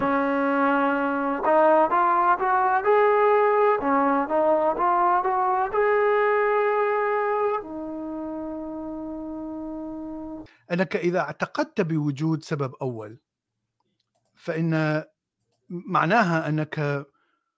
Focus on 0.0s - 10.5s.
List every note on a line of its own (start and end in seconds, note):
0.00 1.43 C#4
1.45 1.90 D#4
1.90 2.38 F4
2.39 2.84 F#4
2.84 3.79 G#4
3.81 4.28 C#4
4.28 4.76 D#4
4.77 5.23 F4
5.23 5.71 F#4
5.72 7.61 G#4
7.61 10.46 D#4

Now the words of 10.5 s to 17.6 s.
أنك إذا اعتقدت بوجود سبب أول فإن معناها أنك آه،